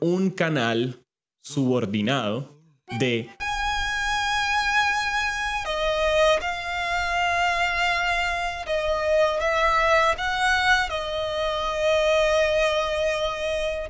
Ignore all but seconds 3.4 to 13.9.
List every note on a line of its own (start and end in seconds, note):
3.40 5.65 G#5
5.65 6.40 D#5
6.40 8.65 F5
8.66 9.40 D#5
9.40 10.15 E5
10.17 10.89 F#5
10.89 13.89 D#5